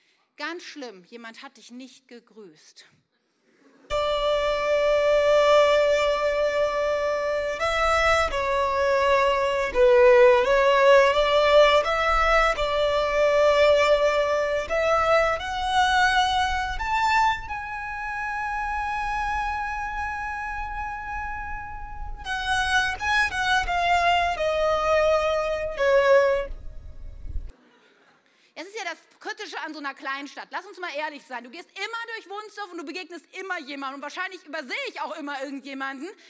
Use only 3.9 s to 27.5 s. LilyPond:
\new Staff \with { instrumentName = "violin" } { \time 4/4 \tempo 4 = 85 d''1~ | d''4~ d''16 e''4 cis''4.~ cis''16~ | cis''16 b'4 cis''4 d''4 e''8.~ | e''16 d''2. e''8.~ |
e''16 fis''2 a''4 gis''8.~ | gis''1~ | gis''2 fis''4 gis''8 fis''8 | f''4 dis''2 cis''4 | }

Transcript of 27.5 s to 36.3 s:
Es ist ja das Kritische an so einer Kleinstadt. Lass uns mal ehrlich sein. Du gehst immer durch Wunsdorf und du begegnest immer jemandem. Und wahrscheinlich übersehe ich auch immer irgendjemanden.